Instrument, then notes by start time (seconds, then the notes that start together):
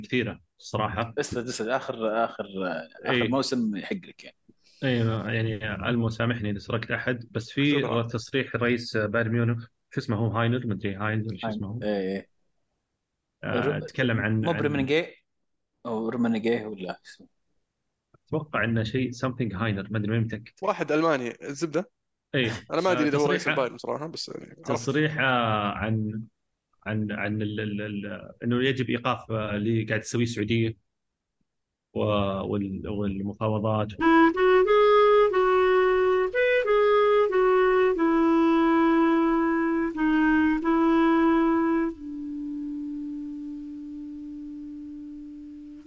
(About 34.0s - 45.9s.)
clarinet
34.00 E4
34.34 F#4
34.64 G#4
35.30 F#4
36.33 B4
36.64 G#4
37.29 F#4
37.95 E4
39.94 D#4
40.61 E4
41.92 D4